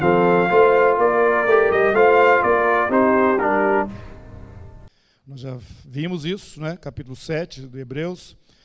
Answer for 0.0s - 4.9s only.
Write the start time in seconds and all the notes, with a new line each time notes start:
0.00 F3 C4 A4 F5
0.49 A3 F4 C5
0.97 A#3 A#4 D5
1.45 A3 G4
1.71 G3 D#5
1.92 A3 F4 C5 F5
2.42 A#3 A#4 D5
2.88 C4 D#4 G4 C5
3.37 G3 D4 A#4